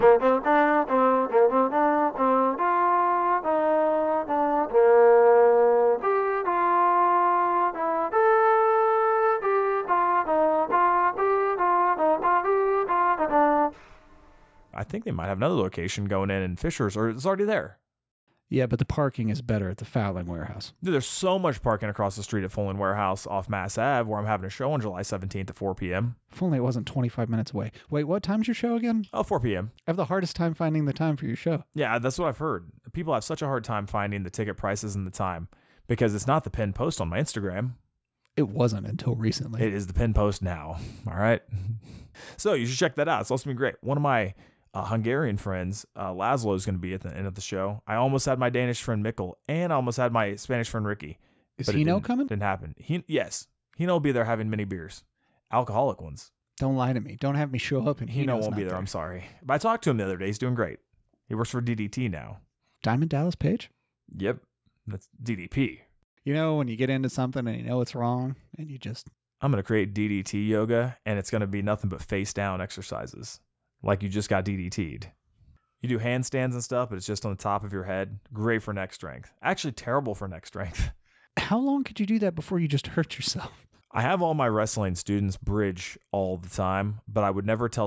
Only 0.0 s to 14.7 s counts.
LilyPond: \new Staff \with { instrumentName = "trombone" } { \time 4/4 \tempo 4 = 140 ais8 c'8 d'4 c'4 ais8 c'8 | d'4 c'4 f'2 | dis'2 d'4 ais4~ | ais2 g'4 f'4~ |
f'2 e'4 a'4~ | a'2 g'4 f'4 | dis'4 f'4 g'4 f'4 | dis'8 f'8 g'4 f'8. dis'16 d'4 | }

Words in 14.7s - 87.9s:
I think they might have another location going in in Fishers, or it's already there. Yeah, but the parking is better at the Fowling Warehouse. Dude, there's so much parking across the street at Fowling Warehouse off Mass Ave, where I'm having a show on July 17th at 4 p.m. If only it wasn't 25 minutes away. Wait, what time's your show again? Oh, 4 p.m. I have the hardest time finding the time for your show. Yeah, that's what I've heard. People have such a hard time finding the ticket prices and the time because it's not the pinned post on my Instagram. It wasn't until recently. It is the pin post now. All right. So you should check that out. It's also been great. One of my uh, Hungarian friends, uh, Laszlo, is going to be at the end of the show. I almost had my Danish friend Mikkel, and I almost had my Spanish friend Ricky. is but Hino didn't- coming? Didn't happen. He yes, Hino will be there having many beers, alcoholic ones. Don't lie to me. Don't have me show up and Hino Hino's won't not be there. I'm sorry, but I talked to him the other day. He's doing great. He works for DDT now. Diamond Dallas Page? Yep, that's DDP. You know, when you get into something and you know it's wrong and you just, I'm going to create DDT yoga, and it's going to be nothing but face down exercises, like you just got DDT'd. You do handstands and stuff, but it's just on the top of your head. Great for neck strength. Actually, terrible for neck strength. how long could you do that before you just hurt yourself? I have all my wrestling students bridge all the time, but I would never tell